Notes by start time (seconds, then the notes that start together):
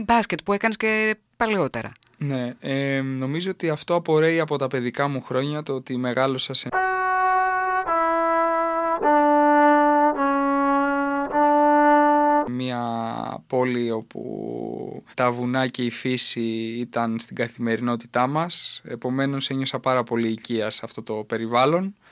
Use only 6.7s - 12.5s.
6.73 F#4
7.86 E4
9.03 D4
10.14 C#4
11.30 D4